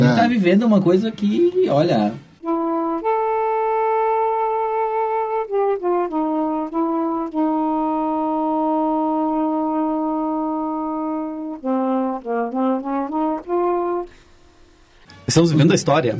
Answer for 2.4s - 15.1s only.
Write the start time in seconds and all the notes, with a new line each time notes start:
2.40 E4
3.01 A4
5.47 G4
5.78 F4
6.08 D#4
6.69 E4
7.29 D#4
11.59 C4
12.21 A#3
12.52 C4
12.80 C#4
13.09 D#4
13.44 F4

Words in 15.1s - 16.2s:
Estamos vivendo a história.